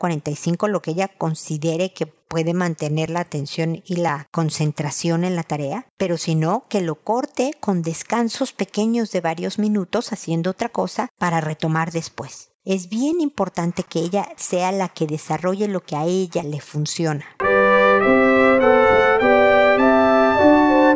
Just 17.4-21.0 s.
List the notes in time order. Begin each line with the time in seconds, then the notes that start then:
17.40 G3 G4 B4 D5
18.00 C4 C5 E5
18.60 B3 A4 F#5
18.91 A3
19.19 B3 G4 D5 G5
19.77 C4 E5 A5
20.35 D4 F#4 D5
20.67 C5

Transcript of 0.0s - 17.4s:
45, lo que ella considere que puede mantener la atención y la concentración en la tarea, pero si no, que lo corte con descansos pequeños de varios minutos haciendo otra cosa para retomar después. Es bien importante que ella sea la que desarrolle lo que a ella le funciona.